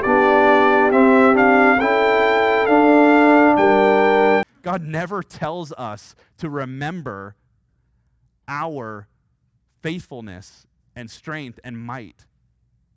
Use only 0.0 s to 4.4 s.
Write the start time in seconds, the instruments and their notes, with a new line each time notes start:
0.00 tuba B3, trombone D4, horn G4, trumpet D5
0.91 trombone C4, tuba C4, trumpet E5
1.33 trombone D4, trumpet F5
1.78 tuba C#4, trombone E4, horn A4, trumpet G5
2.66 tuba D4, trombone D4, trumpet F5
3.56 tuba G3, horn A#4, trumpet G5